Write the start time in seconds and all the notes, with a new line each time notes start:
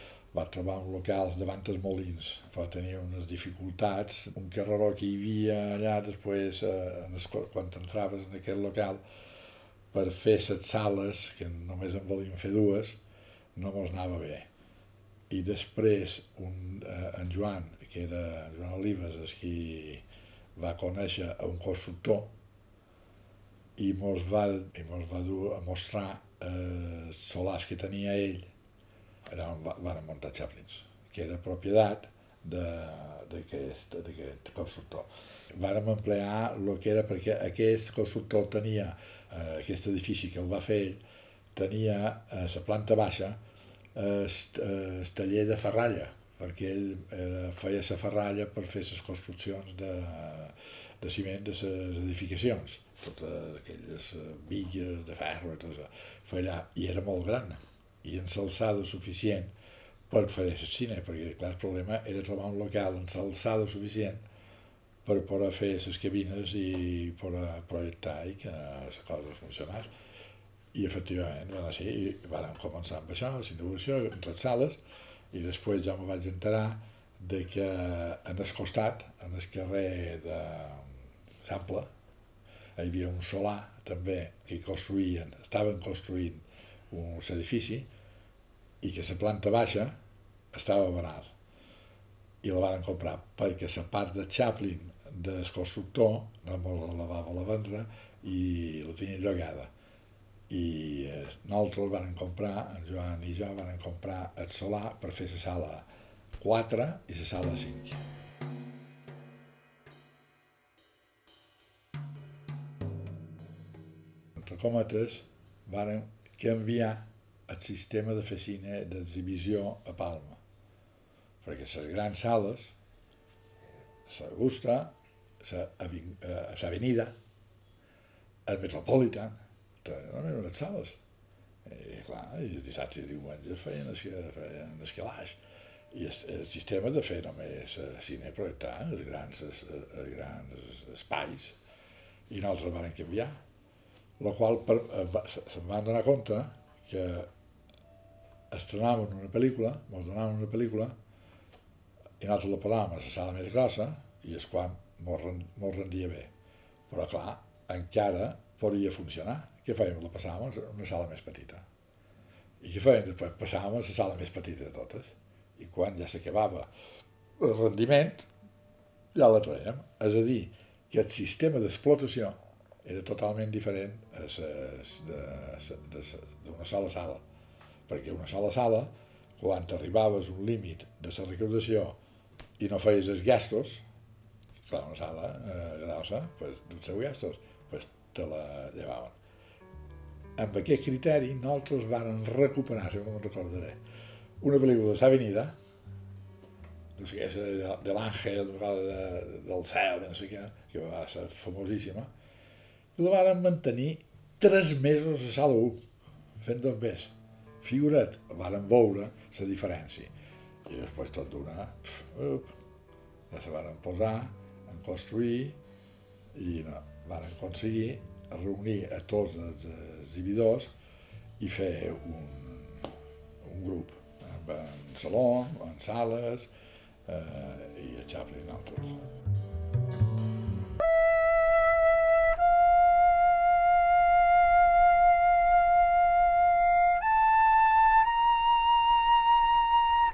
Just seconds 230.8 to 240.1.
230.80 E5
232.37 F5
237.00 A5
238.04 A#5